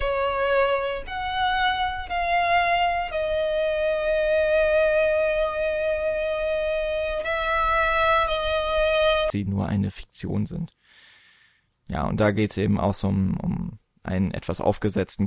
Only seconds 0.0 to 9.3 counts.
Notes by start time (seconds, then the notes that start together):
0.00 C#5
1.06 F#5
2.09 F5
3.11 D#5
7.24 E5
8.27 D#5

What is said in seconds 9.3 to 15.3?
sie nur eine Fiktion sind. Ja, und da geht's eben auch so um, um einen etwas aufgesetzten